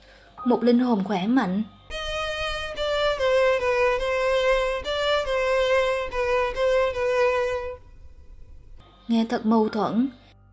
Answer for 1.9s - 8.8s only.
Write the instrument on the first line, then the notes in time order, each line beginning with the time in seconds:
violin
1.90 D#5
2.76 D5
3.18 C5
3.59 B4
3.98 C5
4.84 D5
5.25 C5
6.11 B4
6.55 C5
6.93 B4